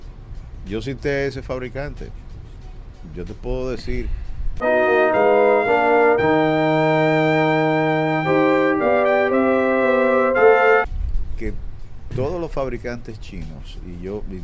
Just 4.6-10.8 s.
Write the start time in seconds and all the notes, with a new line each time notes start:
4.60 B3 D#4 F#4 D#5
4.86 A#3
5.11 G#3 B4 F5
5.64 A#3 D4 A#4
6.17 D#3 D#4 G5
8.24 D#4 G4 C5
8.78 B3 D5 F5
9.05 G5
9.29 C4 C5 E5
9.82 B3
10.34 A3 A4 F5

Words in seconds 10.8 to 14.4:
que todos los fabricantes chinos, y yo